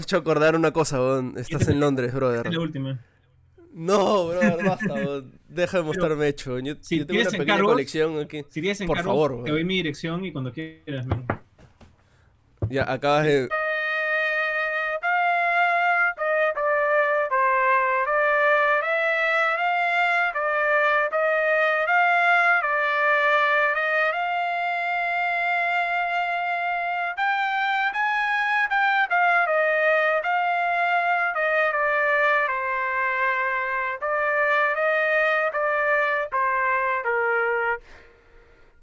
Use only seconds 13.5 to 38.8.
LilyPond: \new Staff \with { instrumentName = "trumpet" } { \time 4/4 \tempo 4 = 79 dis''2 f''4. dis''8 | d''4 c''4 d''4 e''4 | f''4 d''4 dis''4 f''4 | d''4. dis''8 f''2~ |
f''2 g''4 gis''4 | g''8 f''8 dis''4 f''4. dis''8 | d''4 c''2 d''4 | dis''4 d''4 c''4 ais'4 | }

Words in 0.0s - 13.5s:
hecho acordar una cosa, Estás en Londres, brother. Es la última. No, brother, basta, Deja de mostrarme hecho. Yo, si tengo una pequeña colección aquí. Si tienes Por favor, te doy mi dirección y cuando quieras, ya, acabas de